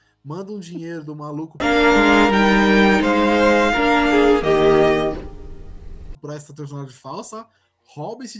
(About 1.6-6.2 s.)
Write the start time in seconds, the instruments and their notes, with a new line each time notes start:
1.60 cello A#3, viola D4, violin A#4 F5
1.95 cello G#3
2.28 cello G3, viola D#4, violin G5
3.01 cello G#3, violin C5 F5
3.72 cello A#3, viola D4, violin A#4
4.10 violin G#4
4.40 cello D#3, viola A#3, violin G4 D#5